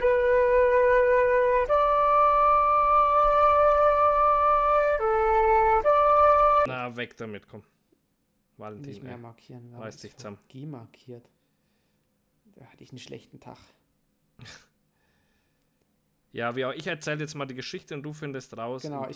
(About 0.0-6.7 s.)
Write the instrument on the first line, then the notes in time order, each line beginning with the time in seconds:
flute
0.00 B4
1.68 D5
4.99 A4
5.83 D5